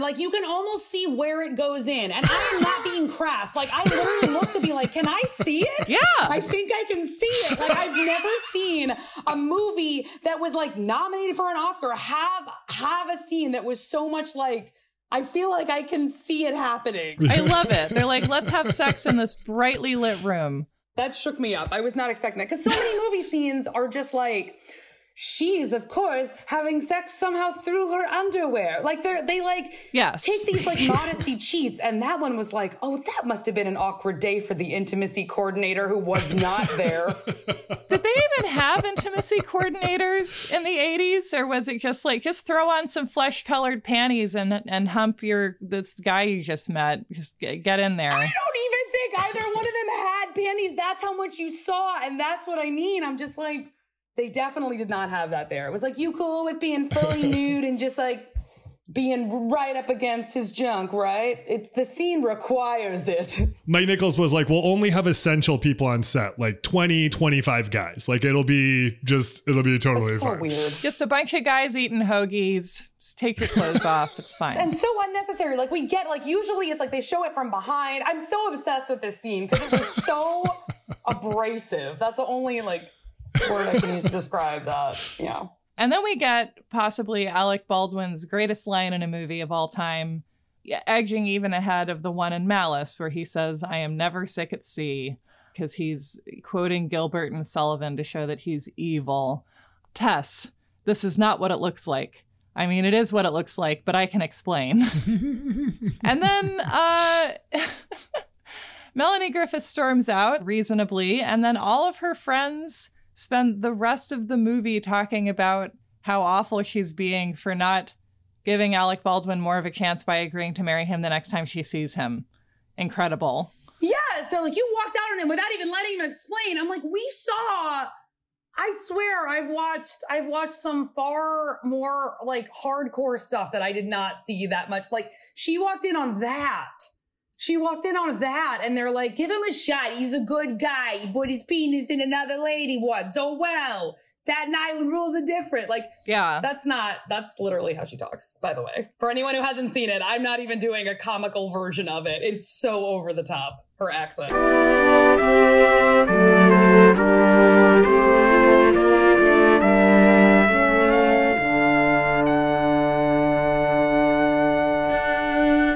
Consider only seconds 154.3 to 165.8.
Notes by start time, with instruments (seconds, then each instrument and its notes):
154.30 cello B3, horn E4, viola G4, trumpet D5
154.76 horn D4
155.17 horn C4, cello C4, trumpet E5
156.06 cello F#3, horn A3, viola A4, trumpet D5
156.50 trumpet C5
156.93 cello G3, horn D4, viola G4, trumpet A#4
157.83 cello A3, horn C4, trumpet C5
158.29 viola F4
158.69 horn A#3, cello A#3, trumpet D5
159.19 cello A3, horn D4
159.60 cello G3, viola A#4, trumpet E5
160.46 cello A3, horn C#4, viola A4
160.91 trumpet F5
161.38 cello D3, horn D4
162.25 trumpet F#5
164.89 cello D4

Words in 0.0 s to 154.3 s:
Like you can almost see where it goes in. And I am not being crass. Like I literally look to be like, can I see it? Yeah. I think I can see it. Like I've never seen a movie that was like nominated for an Oscar have have a scene that was so much like I feel like I can see it happening. I love it. They're like, let's have sex in this brightly lit room. That shook me up. I was not expecting that because so many movie scenes are just like she's of course having sex somehow through her underwear. Like they're they like Yes. take these like modesty cheats, and that one was like, oh, that must have been an awkward day for the intimacy coordinator who was not there. Did they even have intimacy coordinators in the 80s? Or was it just like, just throw on some flesh colored panties and, and hump your, this guy you just met? Just get, get in there. I don't even think either one of them had panties. That's how much you saw, and that's what I mean. I'm just like. They definitely did not have that there. It was like, you cool with being fully nude and just like being right up against his junk, right? It's the scene requires it. Mike Nichols was like, we'll only have essential people on set, like 20, 25 guys. Like it'll be just, it'll be totally so fine. weird. Just a bunch of guys eating hoagies. Just take your clothes off. It's fine. And so unnecessary. Like we get, like usually it's like they show it from behind. I'm so obsessed with this scene because it was so abrasive. That's the only like word I can use to describe that. Yeah. And then we get possibly Alec Baldwin's greatest line in a movie of all time, edging even ahead of the one in Malice, where he says, I am never sick at sea, because he's quoting Gilbert and Sullivan to show that he's evil. Tess, this is not what it looks like. I mean, it is what it looks like, but I can explain. and then, uh, Melanie Griffith storms out reasonably, and then all of her friends spend the rest of the movie talking about how awful she's being for not giving Alec Baldwin more of a chance by agreeing to marry him the next time she sees him. Incredible. Yeah, so like you walked out on him without even letting him explain. I'm like, we saw. I swear, I've watched. I've watched some far more like hardcore stuff that I did not see that much. Like she walked in on that. She walked in on that, and they're like, "Give him a shot. He's a good guy. He put his penis in another lady once. Oh well, Staten Island rules are different." Like Yeah. that's not. That's literally how she talks. By the way, for anyone who hasn't seen it, I'm not even doing a comical version of it. It's so over the top. Her accent.